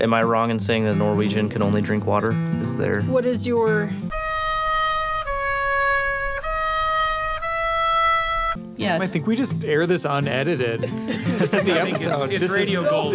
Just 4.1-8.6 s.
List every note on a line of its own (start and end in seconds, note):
4.10 5.25 D#5
5.25 6.41 C#5
6.42 7.40 D#5
7.40 8.55 E5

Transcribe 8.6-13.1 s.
Yeah. I think we just air this unedited. this is the I think it's- episode. it's this radio is, gold.